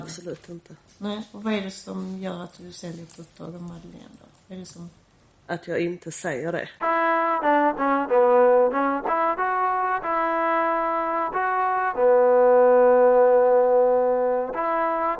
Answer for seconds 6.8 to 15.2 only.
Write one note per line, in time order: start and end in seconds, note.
6.81 7.42 E4
7.42 7.74 D4
7.77 8.08 C#4
8.08 8.71 B3
8.71 9.03 C#4
9.07 9.37 E4
9.37 10.02 F#4
10.03 11.32 E4
11.33 11.95 F#4
11.95 14.53 B3
14.54 15.18 E4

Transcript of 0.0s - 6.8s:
Absolut inte. Nej, och vad är det som gör att du säljer på uppdrag av Madeleine då? Vad är det som... Att jag inte säger det.